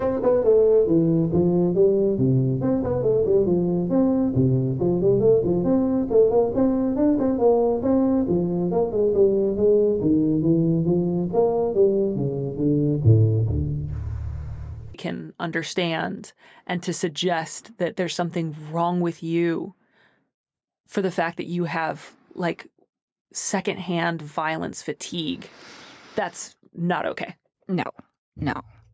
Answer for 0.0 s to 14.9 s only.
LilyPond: \new Staff \with { instrumentName = "tuba" } { \time 4/4 \tempo 4 = 138 c'8 b8 a4 e4 f4 | g4 c4 c'8 b8 a8 g8 | f4 c'4 c4 f8 g8 | a8 f8 c'4 a8 ais8 c'4 |
d'8 c'8 ais4 c'4 f4 | ais8 gis8 g4 gis4 dis4 | e4 f4 ais4 g4 | cis4 d4 a,4 d,4 | }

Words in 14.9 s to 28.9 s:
can understand and to suggest that there's something wrong with you for the fact that you have like secondhand violence fatigue. That's not okay. No, no.